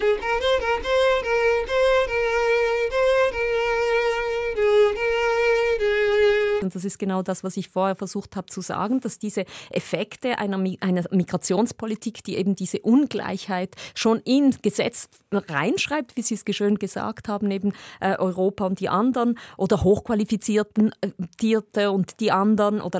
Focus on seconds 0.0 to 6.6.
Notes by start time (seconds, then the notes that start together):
0.00 G#4
0.21 A#4
0.40 C5
0.59 A#4
0.83 C5
1.22 A#4
1.67 C5
2.07 A#4
2.90 C5
3.31 A#4
4.55 G#4
4.95 A#4
5.78 G#4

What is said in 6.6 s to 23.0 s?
Und das ist genau das, was ich vorher versucht habe zu sagen, dass diese Effekte einer, einer Migrationspolitik, die eben diese Ungleichheit schon in Gesetz reinschreibt, wie Sie es schön gesagt haben, eben äh, Europa und die anderen oder hochqualifizierten äh, und die anderen oder